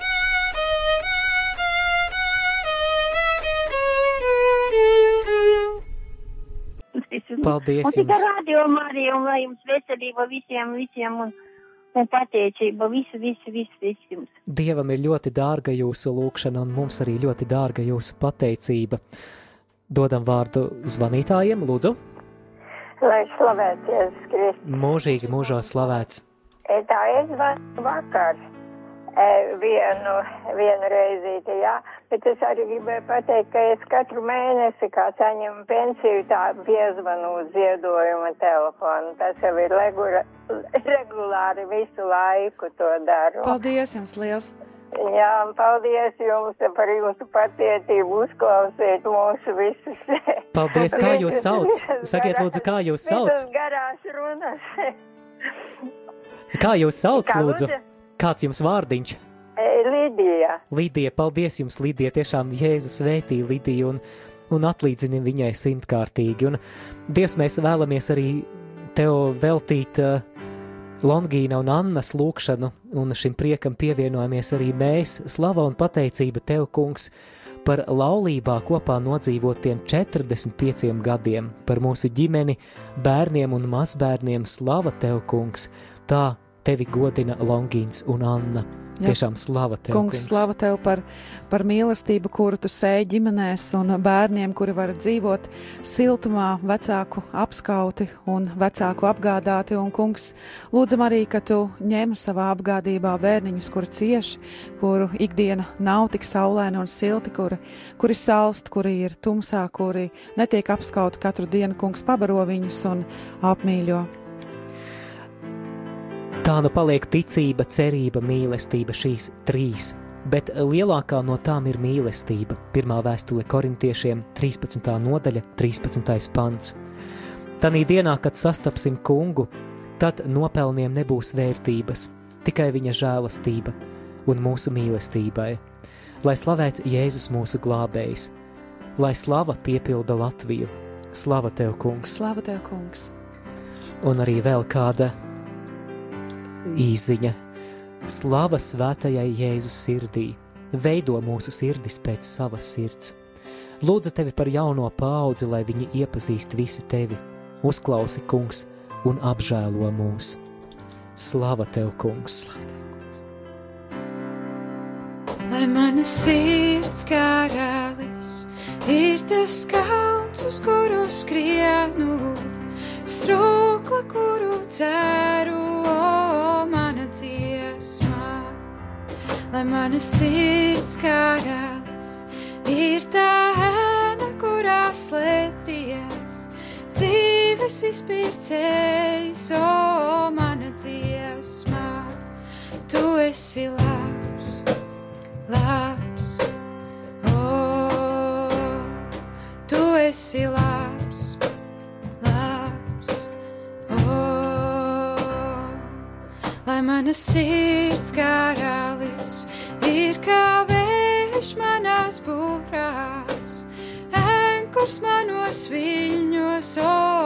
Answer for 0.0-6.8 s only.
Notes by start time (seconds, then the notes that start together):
0.00 F#5
0.54 D#5
1.02 F#5
1.57 F5
2.11 F#5
2.63 D#5
3.13 E5
3.42 D#5
3.70 C#5
4.20 B4
4.70 A4
5.25 G#4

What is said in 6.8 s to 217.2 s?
visu. Paldies Un tikai jums. radio arī, un lai jums veselība visiem, visiem, un, un pateicība, visu, visu, visu, visu jums. Dievam ir ļoti dārga jūsu lūkšana, un mums arī ļoti dārga jūsu pateicība. Dodam vārdu zvanītājiem, lūdzu. Lai slavēts Jēzus Kristus. Mūžīgi mūžos slavēts. E, Tā es zvanu vakar e, vienu, vienu reizīti, jā, bet es arī gribēju pateikt, ka es katru mēnesi, kā saņemu pensiju, tā piezvanu uz ziedojuma telefonu. Tas jau ir legura, regulāri visu laiku to daru. Paldies jums liels! Jā, paldies jums par jūsu patietību, uzklausiet mūsu visus. Paldies, kā jūs sauc? Sakiet, lūdzu, kā jūs sauc? garās runas. Kā jūs sauc, Kā lūdzu? lūdzu? Kāds jums vārdiņš? E, Lidija. Lidija, paldies jums, Lidija, tiešām Jēzus svētī Lidiju un, un atlīdzini viņai simtkārtīgi. Un, Dievs, mēs vēlamies arī tev veltīt uh, Longīna un Annas lūkšanu, un šim priekam pievienojamies arī mēs. Slava un pateicība tev, kungs, par laulībā kopā nodzīvotiem 45 gadiem, par mūsu ģimeni, bērniem un mazbērniem. Slava tev, kungs! Tā tevi godina Longīns un Anna. Jā. Tiešām slava tev, Kungs, slava tev par, par mīlestību, kuru tu sēji ģimenēs un bērniem, kuri var dzīvot siltumā, vecāku apskauti un vecāku apgādāti. Un, kungs, lūdzam arī, ka tu ņem savā apgādībā bērniņus, kuri cieši, kuru ikdiena nav tik saulaina un silti, kuri, kuri salst, kuri ir tumsā, kuri netiek apskauti katru dienu. Kungs, pabaro viņus un apmīļo. Tā nu paliek ticība, cerība, mīlestība šīs trīs, bet lielākā no tām ir mīlestība. Pirmā vēstule korintiešiem, 13. nodaļa, 13. pants. Tanī dienā, kad sastapsim kungu, tad nopelniem nebūs vērtības, tikai viņa žēlastība un mūsu mīlestībai. Lai slavēts Jēzus mūsu glābējs, lai slava piepilda Latviju. Slava tev, kungs! Slava tev, kungs! Un arī vēl kāda īziņa. Slava svētajai Jēzus sirdī, veido mūsu sirdis pēc savas sirds. Lūdzu tevi par jauno paudzi, lai viņi iepazīst visi tevi, uzklausi, kungs, un apžēlo mūs. Slava tev, kungs! Lai mana sirds karalis ir tas kauns, uz kuru skrienu, strūkla, kuru ceru, o mana dziesmā. Lai mana sirds karalis ir tā ēna, kurā slēpties, dzīves izpircējs, o mana dziesmā. Tu esi labs, labs, o, tu esi labs, mana sirds karalis ir kā vējš manās būrās, enkurs manos viļņos, o,